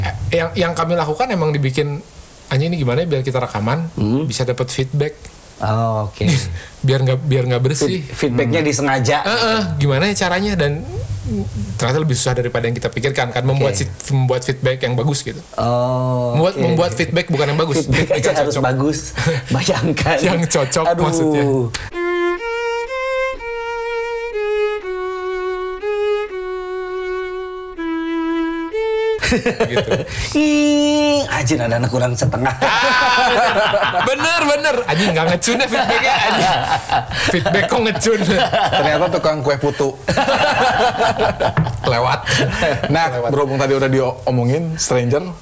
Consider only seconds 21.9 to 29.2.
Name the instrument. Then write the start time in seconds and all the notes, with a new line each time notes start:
violin
21.93 F4
22.38 A#4
22.87 C5
23.39 A#4
24.32 G#4
24.82 F#4
25.80 G#4
26.30 F#4
27.76 E4
28.72 A4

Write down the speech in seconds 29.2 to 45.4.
Gitu. Ih, ada anak kurang setengah. Ah, bener bener anjing nggak ngecun ya feedbacknya anjing feedback kok ngecun Ternyata tukang kue putu. lewat Nah, Lewat. berhubung tadi udah diomongin Stranger,